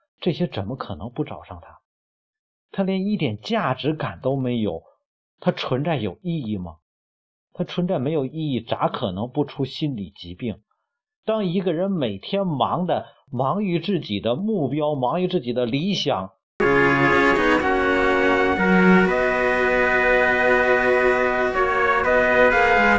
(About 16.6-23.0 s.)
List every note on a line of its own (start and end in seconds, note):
16.60 17.11 C#3
16.60 17.35 F4
16.60 17.58 G#4
16.60 17.59 C#5
17.11 17.36 C#4
17.35 17.61 B3
17.35 17.60 D#4
17.59 18.57 A#3
17.59 18.56 C#4
17.59 18.57 F#4
17.59 19.08 F#5
18.56 19.05 F#3
18.56 22.49 F#4
18.56 19.07 A#4
19.05 21.51 B3
19.05 21.53 B4
19.05 21.54 D#5
21.54 22.04 A#3
21.54 22.03 C#5
22.03 22.52 B3
22.03 22.98 B4
22.03 22.51 D#5
22.50 22.76 A#3
22.50 22.98 G#4
22.50 22.98 F5
22.76 22.98 G#3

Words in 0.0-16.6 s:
这些怎么可能不找上他？他连一点价值感都没有，他存在有意义吗？他存在没有意义，咋可能不出心理疾病？当一个人每天忙的忙于自己的目标，忙于自己的理想，